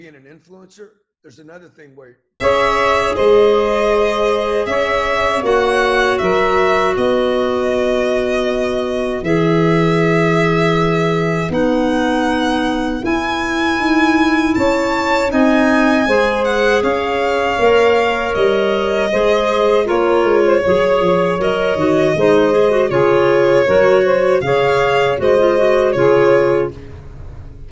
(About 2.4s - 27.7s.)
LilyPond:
<<
  \new Staff \with { instrumentName = "violin" } { \time 4/4 \tempo 4 = 79 e''4 dis''2 e''4 | fis''4 e''4 dis''2~ | dis''4 e''2. | fis''2 gis''2 |
a''4 gis''4. fis''8 f''4~ | f''4 dis''2 cis''4~ | cis''4 dis''2 cis''4~ | cis''4 f''4 dis''4 cis''4 | }
  \new Staff \with { instrumentName = "saxophone" } { \time 4/4 cis''4 c''2 cis''4~ | cis''4 ais'4 b'2~ | b'1~ | b'1 |
cis''4 dis''4 c''4 cis''4~ | cis''2 c''4 ais'8. c''16 | cis''2 c''4 gis'4 | ais'8 c''8 cis''4 c''4 gis'4 | }
  \new Staff \with { instrumentName = "clarinet" } { \time 4/4 gis'1 | fis'1~ | fis'4 gis'2. | dis'2 e'2~ |
e'4 dis'4 gis'2 | ais'2 gis'4 f'4 | gis'4 ais'8 fis'8 dis'8 gis'16 fis'16 f'4 | fis'4 gis'4 fis'16 f'16 fis'8 f'4 | }
  \new Staff \with { instrumentName = "tuba" } { \time 4/4 cis'4 gis2 cis'4 | ais4 fis4 b2~ | b4 e2. | b2 e'4 dis'4 |
cis'4 c'4 gis4 cis'4 | ais4 g4 gis4 ais8 gis8 | fis8 f8 fis8 dis8 gis4 cis4 | fis4 cis4 gis4 cis4 | }
>>